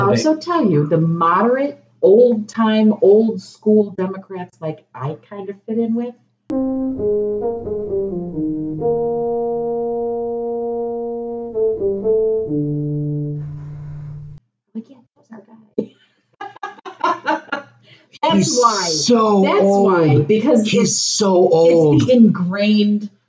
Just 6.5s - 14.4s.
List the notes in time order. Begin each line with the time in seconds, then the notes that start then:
6.50 C4
6.97 G#3
7.41 A#3
7.65 G#3
7.88 G3
8.11 F3
8.33 D#3
8.80 A#3
11.53 A3
11.79 G3
12.02 A3
12.46 D3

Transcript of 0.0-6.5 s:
I will also tell you the moderate, old time, old school Democrats like I kind of fit in with,